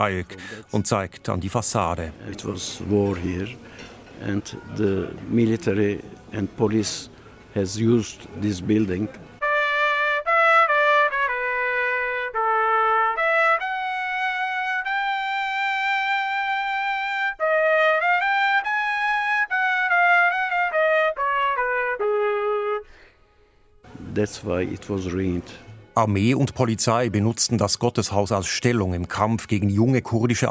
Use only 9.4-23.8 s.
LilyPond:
\new Staff \with { instrumentName = "trumpet" } { \time 4/4 \tempo 4 = 143 d''2 e''4 d''4 | cis''8 b'2~ b'8 a'4~ | a'4 e''4 fis''2~ | fis''4 g''2.~ |
g''2. dis''4~ | dis''8 f''8 g''4 gis''2 | fis''4 f''4 fis''8 f''8 dis''4 | cis''4 b'4 gis'2 | }